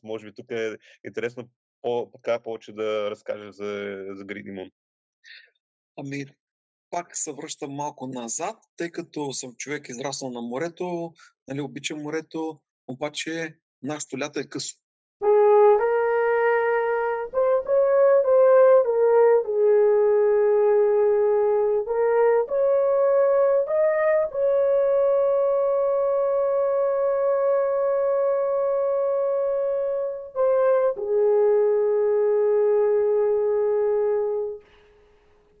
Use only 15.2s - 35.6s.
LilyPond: \new Staff \with { instrumentName = "horn" } { \time 4/4 \tempo 4 = 99 gis'4 ais'2~ ais'8 c''8 | cis''4 c''4 ais'4 gis'4~ | gis'2. ais'4 | cis''2 dis''4 cis''4~ |
cis''1~ | cis''1~ | cis''4 c''4 gis'2~ | gis'1 | }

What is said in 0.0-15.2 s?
Може би тук е интересно по, така повече да разкажа за, за Гридимун. Ами, пак се връщам малко назад, тъй като съм човек израснал на морето, нали, обичам морето, обаче нашето лято е късо.